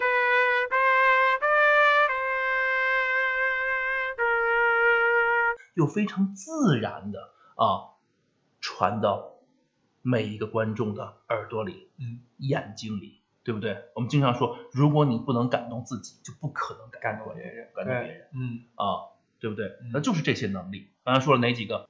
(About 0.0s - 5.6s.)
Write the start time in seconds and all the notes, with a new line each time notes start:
0.00 B4
0.71 C5
1.41 D5
2.08 C5
4.18 A#4